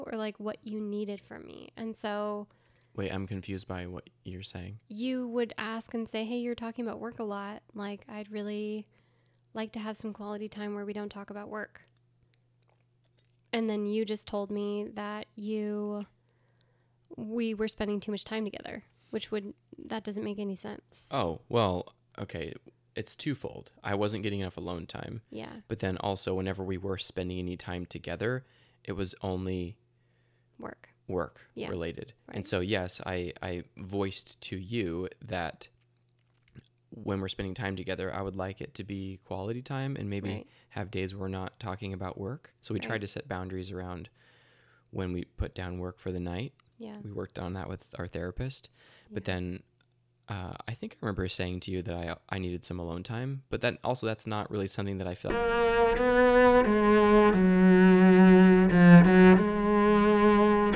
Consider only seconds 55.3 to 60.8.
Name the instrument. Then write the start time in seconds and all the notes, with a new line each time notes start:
cello
55.30 A#3
55.96 B3
56.65 G#3
57.33 F#3
58.71 F3
59.05 F#3
59.37 G#3